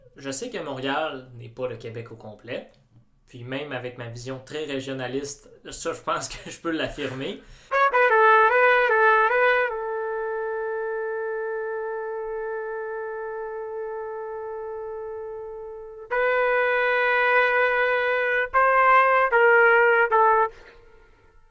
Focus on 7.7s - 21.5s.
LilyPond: \new Staff \with { instrumentName = "trumpet" } { \time 4/4 \tempo 4 = 150 cis''8 b'8 a'4 b'4 a'4 | b'4 a'2.~ | a'1~ | a'1~ |
a'1~ | a'4 b'2.~ | b'2. c''4~ | c''4 ais'2 a'4 | }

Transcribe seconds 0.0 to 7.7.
je sais que Montréal n'est pas le Québec au complet. Puis même avec ma vision très régionaliste, ça je pense que je peux l'affirmer.